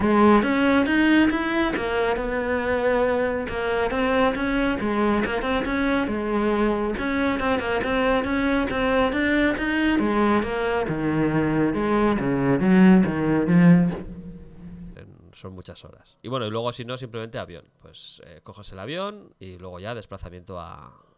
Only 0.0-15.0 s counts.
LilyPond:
\new Staff \with { instrumentName = "cello" } { \time 4/4 \tempo 4 = 138 gis4 cis'4 dis'4 e'4 | ais4 b2. | ais4 c'4 cis'4 gis4 | ais8 c'8 cis'4 gis2 |
cis'4 c'8 ais8 c'4 cis'4 | c'4 d'4 dis'4 gis4 | ais4 dis2 gis4 | cis4 fis4 dis4 f4 | }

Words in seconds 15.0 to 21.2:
en- son muchas horas. Y bueno, y luego si no, simplemente avión. Pues eh, coges el avión y luego ya desplazamiento a,